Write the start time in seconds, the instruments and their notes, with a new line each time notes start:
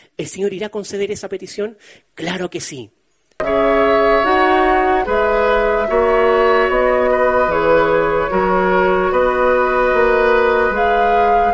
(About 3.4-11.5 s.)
3.40 bassoon C#3, clarinet G#4, oboe C#5, flute E5
4.23 bassoon D#4, clarinet F#4, flute F#5
5.04 bassoon G#3, clarinet G#4, oboe B4, flute E5
5.87 bassoon A#3, clarinet F#4, oboe C#5
6.69 bassoon B3, flute D#5
7.10 oboe B4
7.47 bassoon E3, clarinet G#4, flute C#5
8.29 bassoon F#3, clarinet F#4, oboe A#4
9.11 bassoon B3, oboe B4, flute D#5
9.93 bassoon A#3
10.70 bassoon G#3, clarinet G#4, flute F5